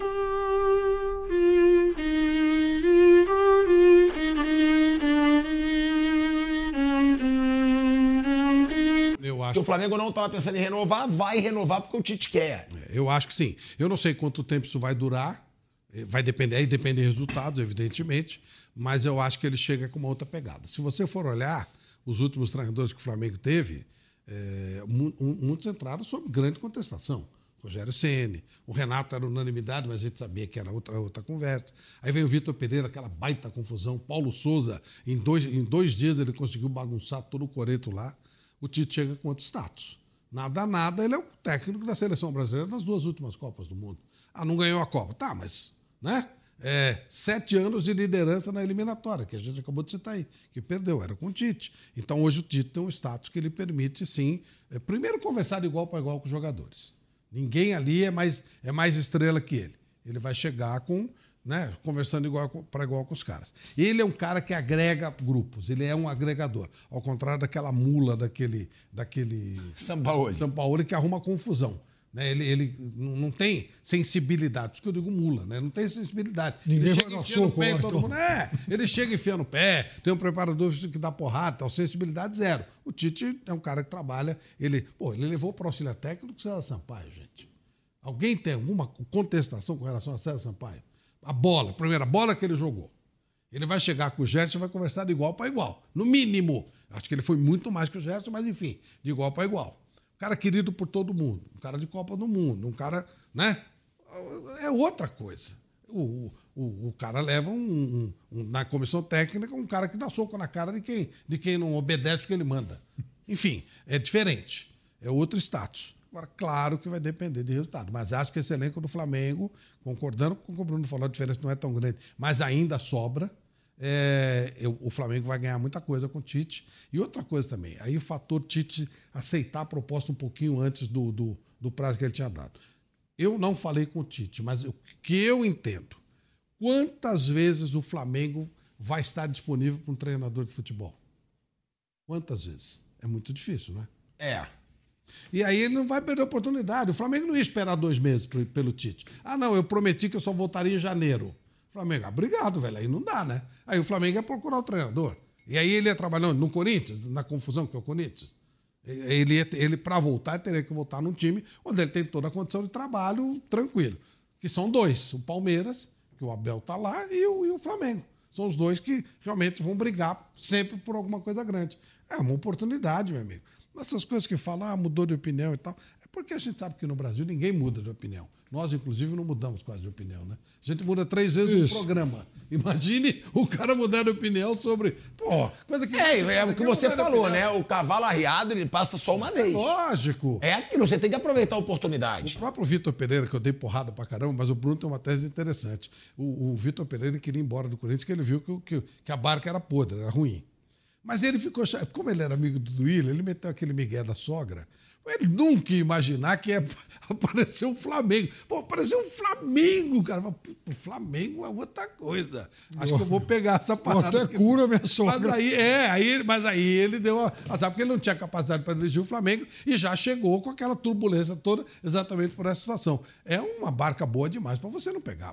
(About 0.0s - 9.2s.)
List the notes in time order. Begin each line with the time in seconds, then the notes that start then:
0.00 G4
1.29 F4
1.97 D#4
2.82 F4
3.26 G4
3.66 F4
4.15 D#4
4.36 D4
4.43 D#4
5.00 D4
5.43 D#4
6.73 C#4
7.19 C4
8.23 C#4
8.70 D#4